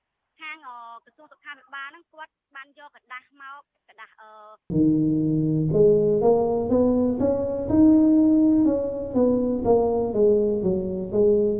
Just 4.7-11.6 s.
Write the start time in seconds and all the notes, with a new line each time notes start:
4.70 D#3
5.72 G#3
6.21 A#3
6.69 B3
7.19 C#4
7.69 D#4
8.65 C#4
9.14 B3
9.64 A#3
10.13 G#3
10.62 F#3
11.12 G#3